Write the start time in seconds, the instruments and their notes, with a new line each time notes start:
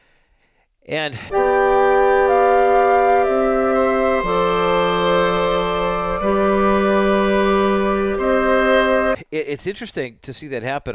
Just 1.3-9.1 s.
1.30 bassoon B3, clarinet G4, oboe D5, flute G5
2.28 flute F5
3.23 bassoon C4, flute E5
3.74 oboe C5
4.23 bassoon F3, clarinet A4, flute D5
6.20 bassoon G3, clarinet G4, oboe B4
8.17 bassoon C4, oboe C5, flute D#5